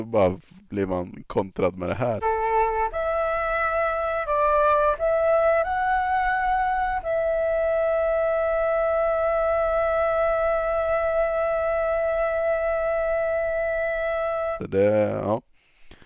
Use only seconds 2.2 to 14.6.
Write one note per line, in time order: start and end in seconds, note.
2.21 2.90 A4
2.91 4.26 E5
4.26 4.95 D5
4.99 5.63 E5
5.63 7.01 F#5
7.02 14.60 E5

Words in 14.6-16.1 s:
Det, ja.